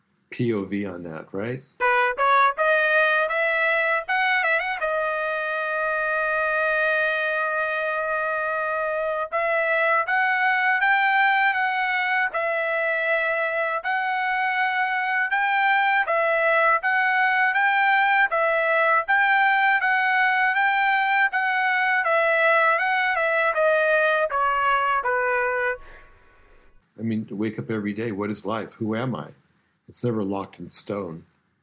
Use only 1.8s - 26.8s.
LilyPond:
\new Staff \with { instrumentName = "trumpet" } { \time 4/4 \tempo 4 = 80 b'8 cis''8 dis''4 e''4 fis''8 e''16 fis''16 | dis''1~ | dis''2 e''4 fis''4 | g''4 fis''4 e''2 |
fis''2 g''4 e''4 | fis''4 g''4 e''4 g''4 | fis''4 g''4 fis''4 e''4 | fis''8 e''8 dis''4 cis''4 b'4 | }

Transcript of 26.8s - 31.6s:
I mean, wake up every day, what is life? Who am I? It's never locked in stone.